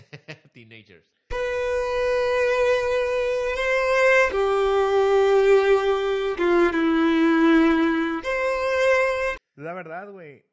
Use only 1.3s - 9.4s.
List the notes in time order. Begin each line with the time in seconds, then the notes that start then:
1.31 B4
3.55 C5
4.31 G4
6.38 F4
6.72 E4
8.23 C5